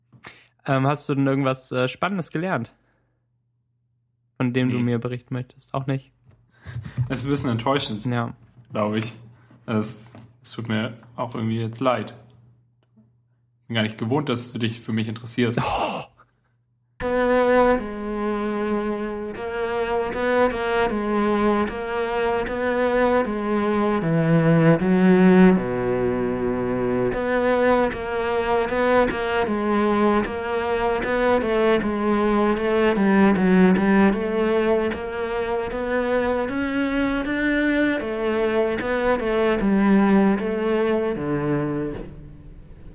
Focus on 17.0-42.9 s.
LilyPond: \new Staff \with { instrumentName = "cello" } { \time 4/4 \tempo 4 = 77 b4 gis2 ais4 | b8 ais8 gis4 ais4 b4 | gis4 e4 fis4 b,4~ | b,4 b4 ais4 b8 ais8 |
gis4 ais4 b8 a8 gis4 | a8 g8 fis8 g8 a4 ais4 | b4 cis'4 d'4 a4 | b8 a8 g4 a4 d4 | }